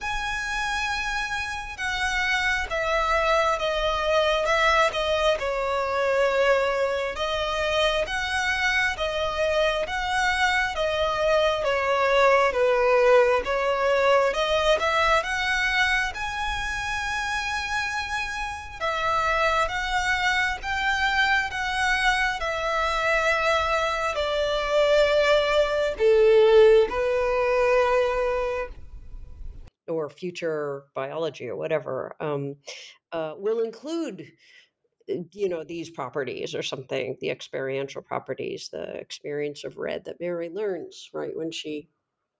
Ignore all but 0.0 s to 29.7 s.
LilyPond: \new Staff \with { instrumentName = "violin" } { \time 4/4 \tempo 4 = 67 gis''2 fis''4 e''4 | dis''4 e''8 dis''8 cis''2 | dis''4 fis''4 dis''4 fis''4 | dis''4 cis''4 b'4 cis''4 |
dis''8 e''8 fis''4 gis''2~ | gis''4 e''4 fis''4 g''4 | fis''4 e''2 d''4~ | d''4 a'4 b'2 | }